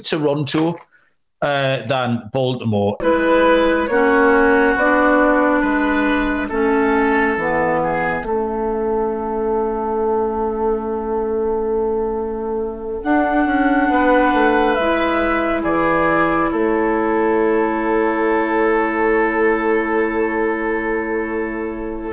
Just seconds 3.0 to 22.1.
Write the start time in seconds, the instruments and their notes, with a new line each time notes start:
3.00 bassoon G#3, clarinet E4, flute B4, oboe B4
3.87 bassoon A#3, clarinet C#4, oboe F#4, flute C#5
4.75 bassoon B3, clarinet D4, flute D5
5.60 bassoon G#3, oboe B4, flute E5
6.49 bassoon A3, clarinet C#4, oboe A4
7.37 bassoon E3, clarinet B3
7.83 oboe G#4
8.22 bassoon A3, clarinet C#4, oboe A4
13.02 clarinet D4, bassoon D4, flute F#5
13.45 bassoon C#4
13.89 bassoon B3, oboe B4
14.33 bassoon A3
14.74 bassoon G#3, clarinet E4, flute E5
15.62 bassoon E3, oboe G#4, flute D5
16.49 bassoon A3, oboe A4, flute C#5